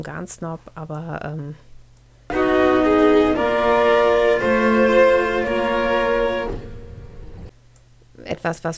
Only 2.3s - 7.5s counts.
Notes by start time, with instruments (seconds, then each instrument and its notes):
2.30 double bass B3, cello D#4, violin F#4, clarinet D#5
2.84 violin G#4
3.35 double bass A#3, cello F4, violin A#4, clarinet D5
4.38 double bass A3, violin C5, clarinet C5
5.43 double bass A#3, violin A#4, clarinet C#5